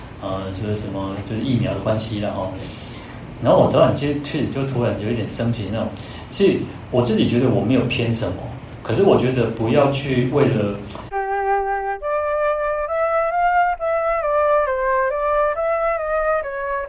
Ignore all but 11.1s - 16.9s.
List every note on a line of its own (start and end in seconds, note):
11.11 12.00 G4
12.00 12.87 D5
12.87 13.31 E5
13.31 13.75 F5
13.79 14.22 E5
14.22 14.66 D5
14.66 15.10 C5
15.10 15.54 D5
15.55 15.97 E5
15.97 16.42 D#5
16.43 16.87 C#5